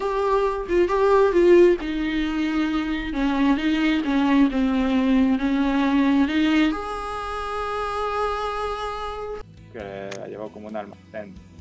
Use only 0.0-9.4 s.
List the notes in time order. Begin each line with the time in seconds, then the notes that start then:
0.00 G4
0.68 F4
0.88 G4
1.32 F4
1.80 D#4
3.13 C#4
3.57 D#4
4.04 C#4
4.50 C4
5.39 C#4
6.28 D#4
6.71 G#4